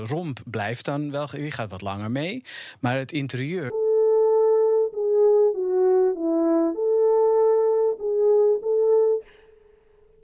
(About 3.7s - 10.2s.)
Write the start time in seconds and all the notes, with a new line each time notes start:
3.70 A4
4.93 G#4
5.53 F#4
6.15 E4
6.74 A4
7.99 G#4
8.62 A4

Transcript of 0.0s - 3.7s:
romp blijft dan wel. Die gaat wat langer mee. Maar het interieur